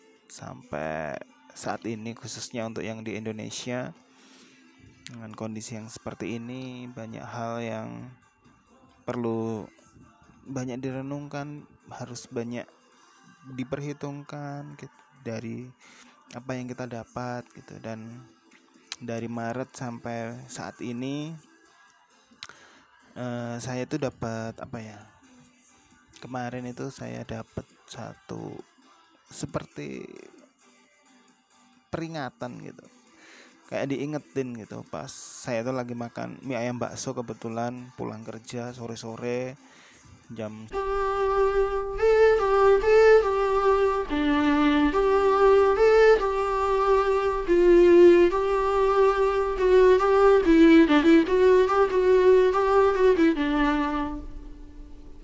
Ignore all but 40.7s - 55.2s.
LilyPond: \new Staff \with { instrumentName = "viola" } { \time 4/4 \tempo 4 = 142 g'2. a'4 | g'4 a'4 g'2 | d'2 g'2 | a'4 g'2. |
f'2 g'2~ | g'4 fis'4 g'4 e'4 | d'8 e'8 fis'4 g'8 fis'4. | g'4 fis'8 e'8 d'2 | }